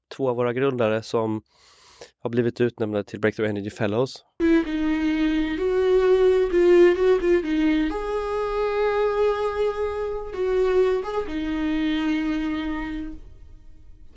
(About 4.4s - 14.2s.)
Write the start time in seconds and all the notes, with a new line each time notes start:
4.40 E4
4.65 D#4
5.57 F#4
6.51 F4
6.95 F#4
7.21 F4
7.43 D#4
7.89 G#4
10.33 F#4
11.03 G#4
11.27 D#4